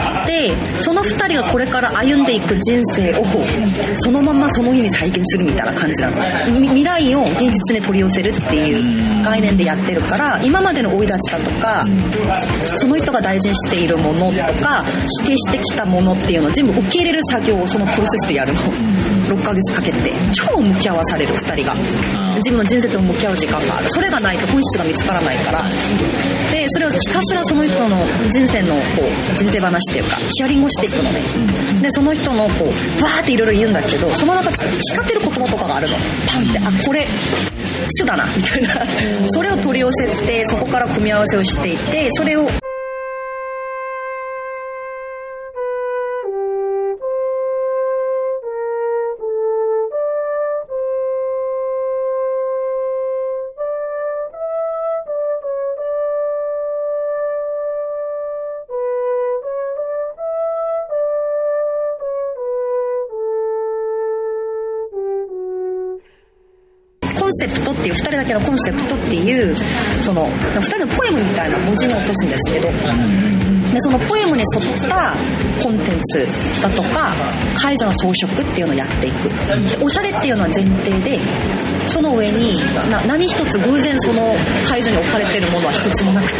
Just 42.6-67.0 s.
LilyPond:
\new Staff \with { instrumentName = "horn" } { \time 4/4 \tempo 4 = 82 c''1 | b'4 g'4 c''2 | ais'4 a'4 d''4 c''4~ | c''2. d''4 |
e''4 d''8 cis''8 d''2~ | d''2 b'4 cis''8 d''8 | e''4 d''4. cis''8 b'4 | a'2~ a'8 g'8 fis'4 | }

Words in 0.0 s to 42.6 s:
でその二人がこれから歩んでいく人生をそのままその日に再現するみたいな感じなの。未来を現実に取り寄せるっていう概念でやってるから今までの生い立ちだとかその人が大事にしているものとか否定してきたものっていうのを全部受け入れる作業をそのプロセスでやるの。6ヶ月かけて超向き合わされる2人が。自分の人生と向き合う時間がある。それがないと本質が見つからないから。でそれをひたすらその人の人生のこう人生話っていうかヒアリングをしていくのね。でその人のこうバーっていろいろ言うんだけどその中で光ってる言葉とかがあるの。パンってあこれ巣だなみたいな。それを取り寄せてそこから組み合わせをしていてそれを